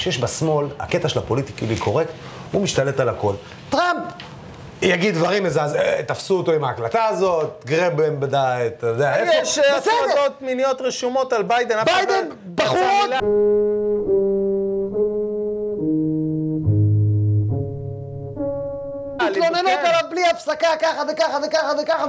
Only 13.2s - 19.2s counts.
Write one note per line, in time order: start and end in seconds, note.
13.20 14.04 G#3
14.05 14.91 G3
14.92 15.78 G#3
15.78 16.63 D#3
16.64 17.49 G#2
17.50 18.36 C#3
18.36 19.19 C#4